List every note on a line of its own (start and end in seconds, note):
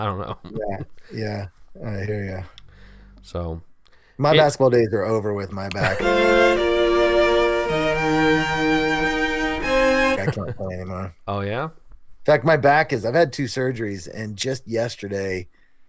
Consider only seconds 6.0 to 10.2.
6.00 6.56 A3
6.00 7.67 F4
6.00 6.57 C5
6.00 6.56 F5
6.56 7.69 A#3
6.56 9.63 A#4
6.56 7.67 D5
7.68 9.04 D#3
7.68 10.16 D#4
7.68 7.95 D#5
7.95 9.61 G5
9.04 9.59 D#4
9.61 10.16 C4
9.61 10.16 C5
9.61 10.16 G#5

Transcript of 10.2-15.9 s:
I can't play anymore. Oh yeah. In fact, my back is. I've had two surgeries, and just yesterday